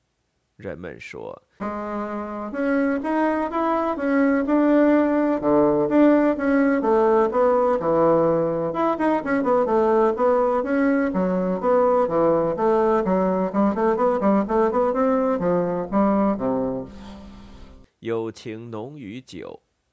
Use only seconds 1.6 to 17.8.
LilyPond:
\new Staff \with { instrumentName = "bassoon" } { \time 4/4 \tempo 4 = 126 gis2 cis'4 dis'4 | e'4 cis'4 d'2 | d4 d'4 cis'4 a4 | b4 e2 e'8 dis'8 |
cis'8 b8 a4 b4 cis'4 | fis4 b4 e4 a4 | fis4 g8 a8 b8 g8 a8 b8 | c'4 f4 g4 c4 | }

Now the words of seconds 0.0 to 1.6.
人们说